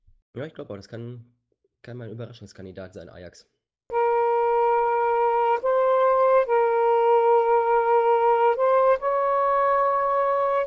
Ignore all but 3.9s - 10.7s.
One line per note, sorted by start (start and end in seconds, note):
3.90 5.59 A#4
5.62 6.45 C5
6.45 8.56 A#4
8.56 8.98 C5
8.99 10.66 C#5